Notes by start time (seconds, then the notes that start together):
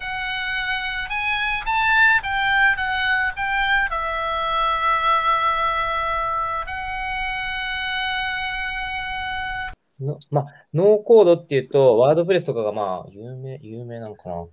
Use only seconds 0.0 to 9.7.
0.00 F#5
1.09 G#5
1.65 A5
2.23 G5
2.77 F#5
3.36 G5
3.90 E5
6.66 F#5